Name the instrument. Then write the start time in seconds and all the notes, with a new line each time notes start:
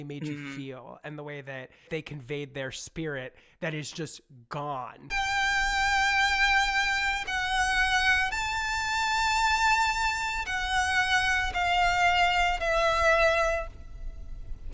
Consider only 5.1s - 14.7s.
violin
5.10 G5
7.27 F#5
8.31 A5
10.45 F#5
11.53 F5
12.60 E5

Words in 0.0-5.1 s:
made you Mhm. feel and the way that they conveyed their spirit that is just gone